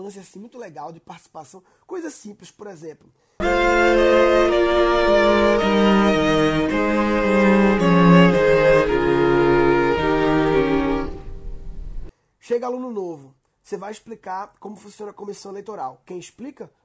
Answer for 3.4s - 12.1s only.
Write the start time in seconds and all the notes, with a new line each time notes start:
3.40 A3 F4 C5 F5
3.97 D#5
4.48 A#3 A#4 D5
5.06 G#3
5.58 G3 D#4 D#5
6.14 D#3
6.70 G#3 G#4 C5
7.23 G3
7.79 F3 C#4 C#5
8.31 D#3 D#4 C5
8.87 C#3 F4 A#4
9.96 D#3 D#4 G4
10.52 C#4